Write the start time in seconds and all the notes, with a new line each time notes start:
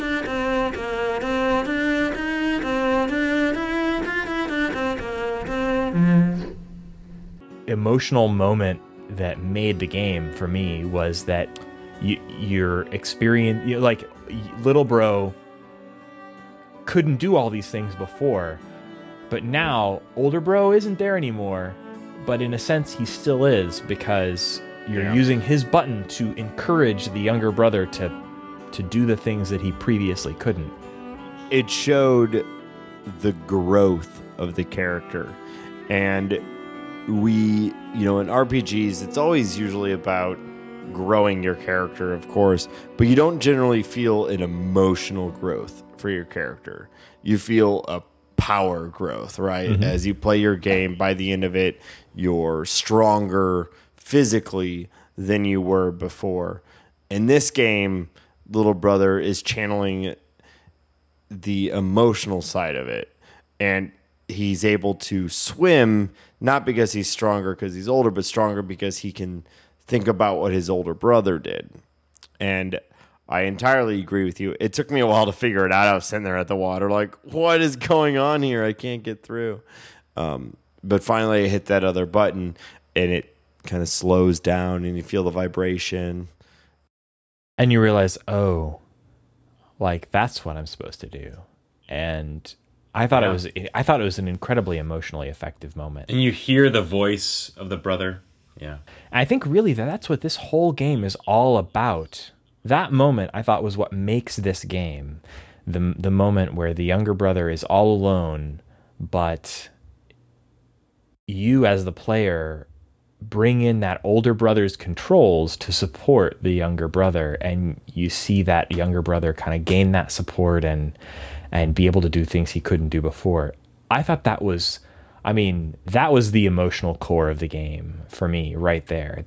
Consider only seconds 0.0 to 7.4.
0.00 D4
0.26 C4
0.74 A#3
1.22 C4
1.65 D4
2.15 D#4
2.62 C4
3.08 D4
3.54 E4
4.05 F4
4.26 E4
4.49 D4
4.74 C4
4.99 A#3
5.47 C4
5.92 F3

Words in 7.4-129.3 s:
emotional moment that made the game for me was that you, your experience, you know, like little bro couldn't do all these things before, but now older bro isn't there anymore. But in a sense, he still is because you're Yeah. using his button to encourage the younger brother to to do the things that he previously couldn't. it showed the growth of the character and we you know in rpgs it's always usually about growing your character of course but you don't generally feel an emotional growth for your character. You feel a power growth right? Mm-hmm. As you play your game by the end of it you're stronger physically than you were before. In this game little brother is channeling the emotional side of it and he's able to swim not because he's stronger because he's older but stronger because he can think about what his older brother did and i entirely agree with you it took me a while to figure it out i was sitting there at the water like what is going on here i can't get through um, but finally i hit that other button and it kind of slows down and you feel the vibration and you realize, oh, like that's what I'm supposed to do. And I thought Yeah. it was I thought it was an incredibly emotionally effective moment. And you hear the voice of the brother. Yeah. And I think really that that's what this whole game is all about. That moment I thought was what makes this game. The the moment where the younger brother is all alone, but you as the player bring in that older brother's controls to support the younger brother and you see that younger brother kind of gain that support and and be able to do things he couldn't do before. I thought that was I mean, that was the emotional core of the game for me right there.